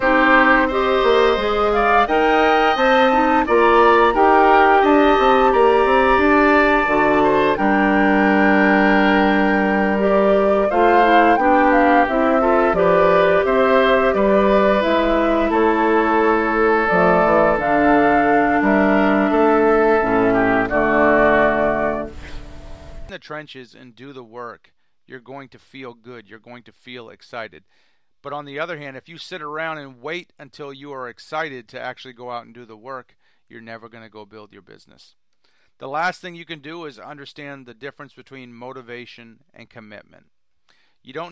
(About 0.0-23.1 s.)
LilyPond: <<
  \new Staff \with { instrumentName = "flute" } { \time 4/4 \tempo 4 = 87 c''4 dis''4. f''8 g''4 | a''4 ais''4 g''4 a''4 | ais''4 a''2 g''4~ | g''2~ g''8 d''4 f''8~ |
f''8 g''8 f''8 e''4 d''4 e''8~ | e''8 d''4 e''4 cis''4.~ | cis''8 d''4 f''4. e''4~ | e''2 d''2 | }
  \new Staff \with { instrumentName = "oboe" } { \time 4/4 g'4 c''4. d''8 dis''4~ | dis''4 d''4 ais'4 dis''4 | d''2~ d''8 c''8 ais'4~ | ais'2.~ ais'8 c''8~ |
c''8 g'4. a'8 b'4 c''8~ | c''8 b'2 a'4.~ | a'2. ais'4 | a'4. g'8 fis'2 | }
  \new Staff \with { instrumentName = "clarinet" } { \time 4/4 dis'4 g'4 gis'4 ais'4 | c''8 dis'8 f'4 g'2~ | g'2 fis'4 d'4~ | d'2~ d'8 g'4 f'8 |
e'8 d'4 e'8 f'8 g'4.~ | g'4. e'2~ e'8~ | e'8 a4 d'2~ d'8~ | d'4 cis'4 a2 | }
  \new Staff \with { instrumentName = "bassoon" } { \time 4/4 c'4. ais8 gis4 dis'4 | c'4 ais4 dis'4 d'8 c'8 | ais8 c'8 d'4 d4 g4~ | g2.~ g8 a8~ |
a8 b4 c'4 f4 c'8~ | c'8 g4 gis4 a4.~ | a8 f8 e8 d4. g4 | a4 a,4 d2 | }
>>